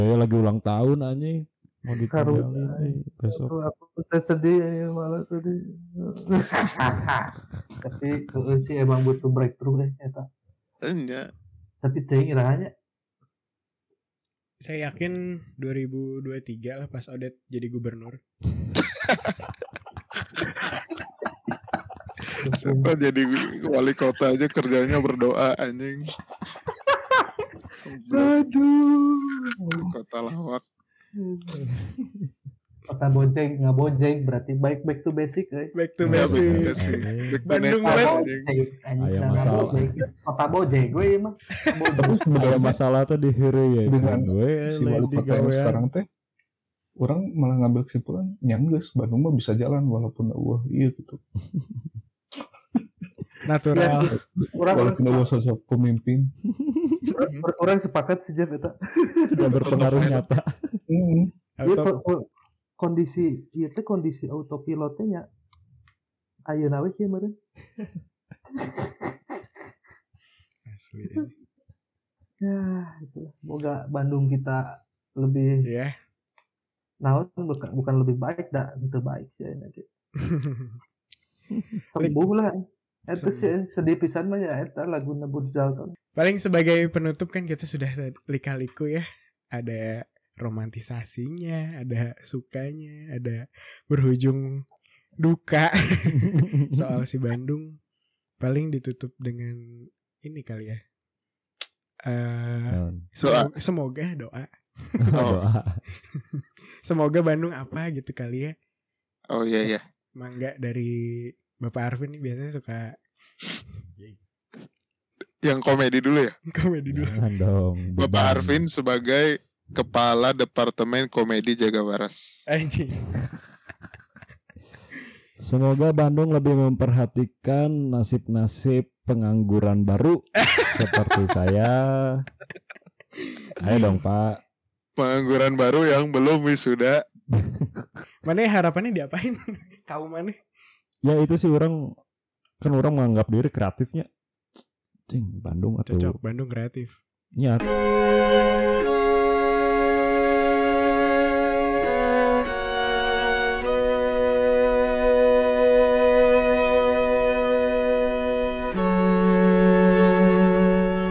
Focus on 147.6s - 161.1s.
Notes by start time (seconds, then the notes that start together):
147.60 G#3 G#4 C5
147.67 F#5
148.82 C#4 C#5 F5
151.85 B3
152.43 A#3 F#4 F#5
153.61 B3 B4 D#5
158.73 F#3 A4 C#5